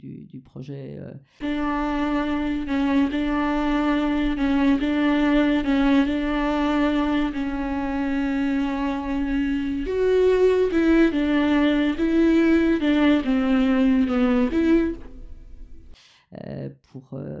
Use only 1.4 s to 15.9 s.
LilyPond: \new Staff \with { instrumentName = "viola" } { \time 4/4 \tempo 4 = 142 d'2. cis'4 | d'2. cis'4 | d'2 cis'4 d'4~ | d'2 cis'2~ |
cis'1 | fis'2 e'4 d'4~ | d'4 e'2 d'4 | c'2 b4 e'4 | }